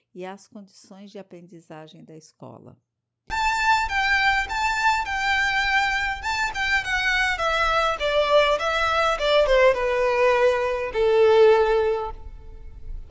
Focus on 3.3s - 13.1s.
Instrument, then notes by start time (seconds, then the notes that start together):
violin
3.30 A5
3.88 G5
4.49 A5
5.05 G5
6.21 A5
6.54 G5
6.84 F#5
7.37 E5
7.99 D5
8.59 E5
9.19 D5
9.46 C5
9.74 B4
10.93 A4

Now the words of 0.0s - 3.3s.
e as condições de aprendizagem da escola